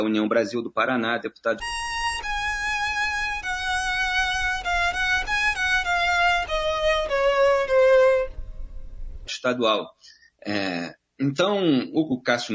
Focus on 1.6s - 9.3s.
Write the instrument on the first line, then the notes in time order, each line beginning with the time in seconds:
violin
1.60 A#5
2.23 G#5
3.42 F#5
4.64 F5
4.93 F#5
5.26 G#5
5.55 F#5
5.84 F5
6.48 D#5
7.08 C#5
7.67 C5